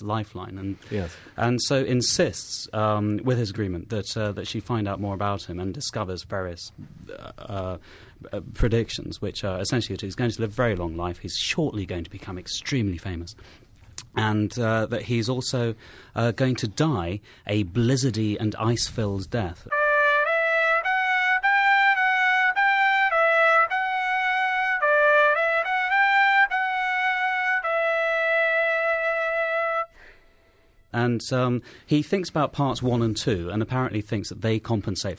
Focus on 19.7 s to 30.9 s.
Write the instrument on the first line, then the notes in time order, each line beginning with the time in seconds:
trumpet
19.70 D5
20.25 E5
20.83 F#5
21.42 G5
21.95 F#5
22.55 G5
23.10 E5
23.70 F#5
24.80 D5
25.35 E5
25.64 F#5
25.90 G5
26.50 F#5
27.62 E5